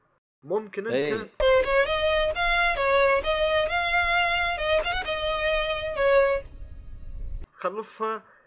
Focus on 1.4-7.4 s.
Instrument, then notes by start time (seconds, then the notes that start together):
violin
1.40 C5
1.64 C#5
1.86 D#5
2.35 F5
2.76 C#5
3.23 D#5
3.69 F5
4.57 D#5
4.84 F5
4.92 F#5
5.05 D#5
5.96 C#5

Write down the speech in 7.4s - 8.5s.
تخلصها